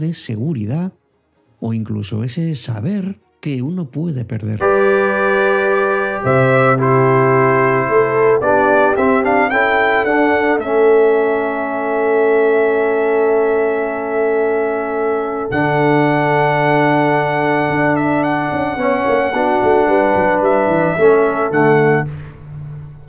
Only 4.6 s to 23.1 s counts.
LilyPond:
<<
  \new Staff \with { instrumentName = "trumpet" } { \time 4/4 \tempo 4 = 110 d''2. e''4 | c''2. d''4 | e''8 f''8 g''4 fis''4 e''4~ | e''1~ |
e''1 | fis''1~ | fis''8 e''8 fis''2.~ | fis''4 e''2 fis''4 | }
  \new Staff \with { instrumentName = "horn" } { \time 4/4 b'2. c''4 | g'2 a'4 g'4~ | g'4 a'2.~ | a'1~ |
a'1~ | a'1~ | a'2 cis''4 fis'4 | b'2 a'2 | }
  \new Staff \with { instrumentName = "trombone" } { \time 4/4 g'1 | e'2. d'4 | c'8 d'8 e'4 d'4 cis'4~ | cis'1~ |
cis'1 | d'1~ | d'2 cis'4 d'4~ | d'2 cis'4 a4 | }
  \new Staff \with { instrumentName = "tuba" } { \time 4/4 g2. c4~ | c2 a4 b4 | c'4 cis'4 d'4 a4~ | a1~ |
a1 | d1 | d'4. cis'8 b8 ais8 b8 a8 | g8 fis8 g8 e8 a4 d4 | }
>>